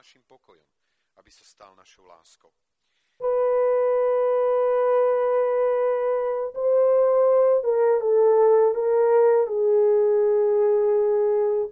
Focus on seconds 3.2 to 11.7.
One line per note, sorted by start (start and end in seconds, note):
3.20 6.53 B4
6.54 7.63 C5
7.63 8.00 A#4
8.00 8.74 A4
8.74 9.46 A#4
9.46 11.68 G#4